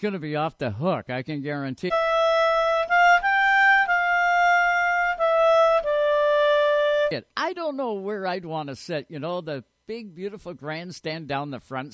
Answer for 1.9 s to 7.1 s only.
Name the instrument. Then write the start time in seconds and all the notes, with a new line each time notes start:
clarinet
1.90 E5
2.88 F5
3.21 G5
3.87 F5
5.17 E5
5.83 D5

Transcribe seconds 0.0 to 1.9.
going to be off the hook. I can guarantee